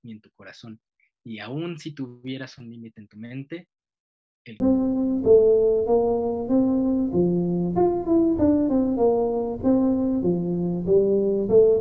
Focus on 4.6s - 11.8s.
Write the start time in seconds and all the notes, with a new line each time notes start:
4.60 C4
5.24 A3
5.86 A#3
6.48 C4
7.13 F3
7.75 F4
8.05 E4
8.38 D4
8.69 C4
8.97 A#3
9.63 C4
10.22 F3
10.86 G3
11.49 A3